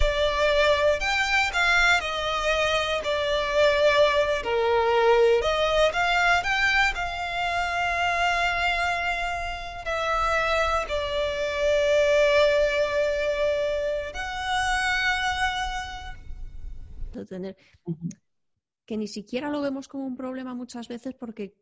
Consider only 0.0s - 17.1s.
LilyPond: \new Staff \with { instrumentName = "violin" } { \time 4/4 \tempo 4 = 119 d''2 g''4 f''4 | dis''2 d''2~ | d''8. ais'2 dis''4 f''16~ | f''8. g''4 f''2~ f''16~ |
f''2.~ f''8 e''8~ | e''4. d''2~ d''8~ | d''1 | fis''1 | }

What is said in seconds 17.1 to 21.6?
o tener que ni siquiera lo vemos como un problema muchas veces porque